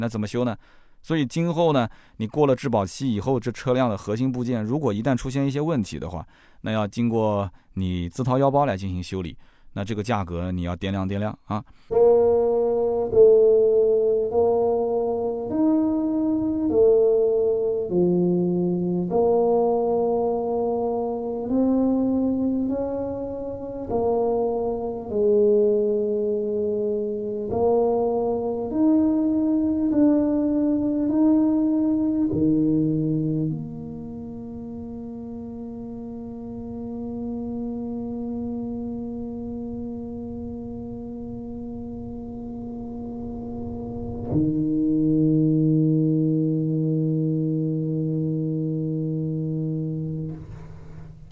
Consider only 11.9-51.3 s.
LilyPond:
\new Staff \with { instrumentName = "tuba" } { \time 4/4 \tempo 4 = 50 ais4 a4 ais4 dis'4 | a4 f4 ais2 | c'4 cis'4 ais4 gis4~ | gis4 ais4 dis'4 d'4 |
dis'4 dis4 ais2~ | ais1~ | ais2. dis4~ | dis1 | }